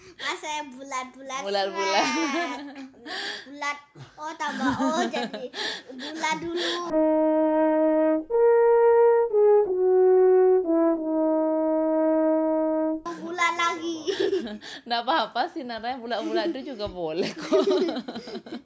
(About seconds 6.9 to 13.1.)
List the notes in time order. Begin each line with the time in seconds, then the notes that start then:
6.90 D#4
8.29 A#4
9.30 G#4
9.66 F#4
10.63 E4
10.96 D#4